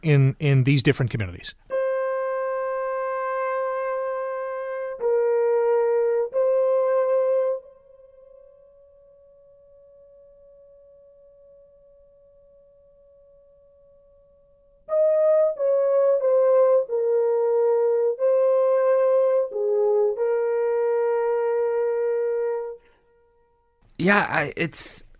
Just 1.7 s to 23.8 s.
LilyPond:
\new Staff \with { instrumentName = "horn" } { \time 4/4 \tempo 4 = 91 c''1~ | c''4 ais'2 c''4~ | c''4 cis''2.~ | cis''1~ |
cis''1 | dis''4 cis''4 c''4 ais'4~ | ais'4 c''2 gis'4 | ais'1 | }